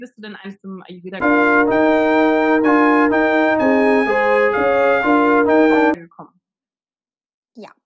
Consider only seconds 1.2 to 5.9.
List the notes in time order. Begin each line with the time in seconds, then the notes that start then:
1.20 D4 F4 A#4 F5
1.66 D#4 G5
2.62 D4 F4 G#5
3.10 D#4 G5
3.58 C4 G#4 G#5
4.05 G#3 G#4 C5
4.52 C#4 C#5 F5
5.02 D4 F4 A#4
5.45 D#4 G5
5.73 D4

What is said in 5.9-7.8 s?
gekommen? Ja,